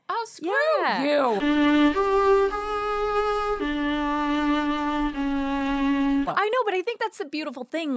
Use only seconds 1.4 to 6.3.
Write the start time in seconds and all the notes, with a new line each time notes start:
1.40 D4
1.94 G4
2.50 G#4
3.60 D4
5.13 C#4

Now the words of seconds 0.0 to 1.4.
Oh, screw Yeah. you.